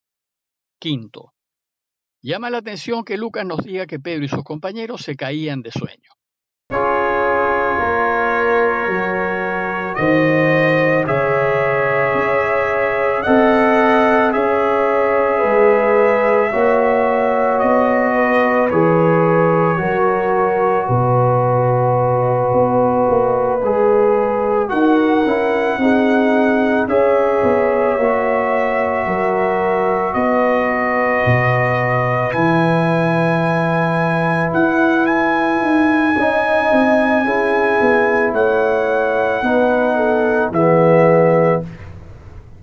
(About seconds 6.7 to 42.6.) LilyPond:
<<
  \new Staff \with { instrumentName = "trumpet" } { \time 4/4 \tempo 4 = 55 cis''2. dis''4 | e''2 fis''4 e''4~ | e''2 dis''4 cis''4~ | cis''4 dis''2.~ |
dis''8 fis''2 e''4.~ | e''4. dis''2 gis''8~ | gis''4. fis''8 gis''2~ | gis''4 fis''2 e''4 | }
  \new Staff \with { instrumentName = "horn" } { \time 4/4 gis'4 ais'2 c''4 | cis''2 dis''4 cis''4 | b'4 cis''4. b'4. | ais'4 b'2.~ |
b'8 ais'4 gis'4 cis''4.~ | cis''8 ais'4 b'2~ b'8~ | b'2. dis''4 | gis'4 cis''4 b'8 a'8 gis'4 | }
  \new Staff \with { instrumentName = "trombone" } { \time 4/4 f'2 fis'2 | gis'2 a'4 gis'4~ | gis'4 fis'2 gis'4 | fis'2.~ fis'8 gis'8~ |
gis'8 fis'8 e'8 dis'4 gis'4 fis'8~ | fis'2.~ fis'8 e'8~ | e'2. dis'4 | e'2 dis'4 b4 | }
  \new Staff \with { instrumentName = "tuba" } { \time 4/4 cis'4 ais4 fis4 dis4 | cis4 cis'4 c'4 cis'4 | gis4 ais4 b4 e4 | fis4 b,4. b8 ais8 gis8~ |
gis8 dis'8 cis'8 c'4 cis'8 b8 ais8~ | ais8 fis4 b4 b,4 e8~ | e4. e'4 dis'8 cis'8 c'8 | cis'8 b8 a4 b4 e4 | }
>>